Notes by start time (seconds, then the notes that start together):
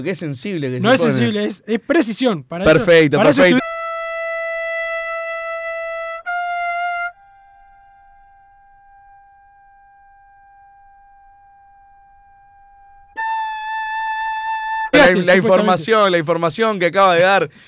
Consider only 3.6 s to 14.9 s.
3.60 E5
6.25 F5
7.11 G5
13.16 A5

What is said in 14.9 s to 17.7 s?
La, estudiaste, la supuestamente. información, la información que acaba de dar